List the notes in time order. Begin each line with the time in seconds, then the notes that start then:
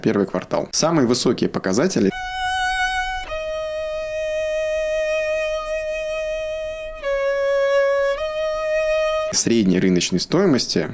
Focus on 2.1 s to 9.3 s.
2.10 F#5
3.27 D#5
7.02 C#5
8.17 D#5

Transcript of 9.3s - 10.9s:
средней рыночной стоимости